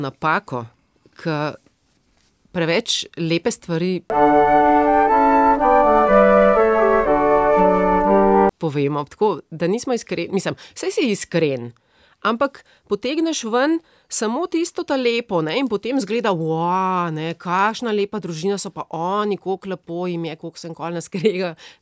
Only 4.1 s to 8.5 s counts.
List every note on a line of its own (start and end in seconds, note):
4.10 4.60 D3
4.10 5.08 D4
4.10 5.59 A4
4.10 4.84 F#5
4.61 5.10 D4
4.85 5.07 G5
5.07 5.59 C#4
5.07 5.57 E4
5.07 5.57 A5
5.57 5.84 B3
5.57 6.06 D4
5.57 6.57 D5
5.57 5.83 G5
5.83 6.07 A3
5.83 6.07 F#5
6.06 6.55 G3
6.06 6.54 B4
6.06 7.04 E5
6.54 7.04 A3
6.54 6.78 A4
6.54 7.06 C#5
6.78 7.03 G4
7.04 7.53 D3
7.04 7.54 F#4
7.04 8.05 A4
7.04 8.02 D5
7.54 8.04 F#3
7.54 8.49 D4
8.04 8.49 G3
8.04 8.49 G4
8.04 8.49 A#4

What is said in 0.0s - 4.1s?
napako, ker preveč lepe stvari